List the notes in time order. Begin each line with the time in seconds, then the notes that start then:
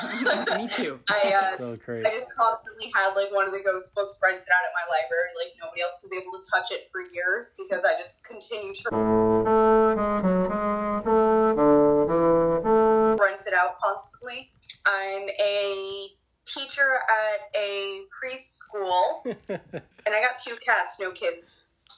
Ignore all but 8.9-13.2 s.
8.91 A2
9.44 A3
9.95 G#3
10.21 F#3
10.48 G#3
11.04 A3
11.55 D3
12.06 E3
12.63 A3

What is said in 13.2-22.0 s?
rent it out constantly. I'm a teacher at a preschool, and I got two cats, no kids.